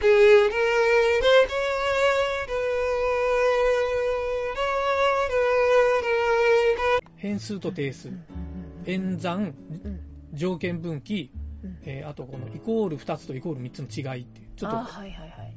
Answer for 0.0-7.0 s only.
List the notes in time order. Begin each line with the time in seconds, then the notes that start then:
0.01 G#4
0.50 A#4
1.21 C5
1.48 C#5
2.47 B4
4.55 C#5
5.29 B4
6.01 A#4
6.77 B4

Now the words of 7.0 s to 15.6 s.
変数と定数う、ん。演算、うん。条件分岐、うん。えーあとこのイコール2つとイコール3つの違いっていう、ちょっと、あはいはいはい。